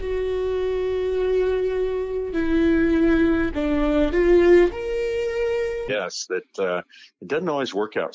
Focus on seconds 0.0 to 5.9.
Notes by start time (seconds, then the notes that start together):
0.00 F#4
2.33 E4
3.55 D4
4.12 F4
4.72 A#4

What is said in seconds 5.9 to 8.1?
Yes, that uh, it doesn't always work out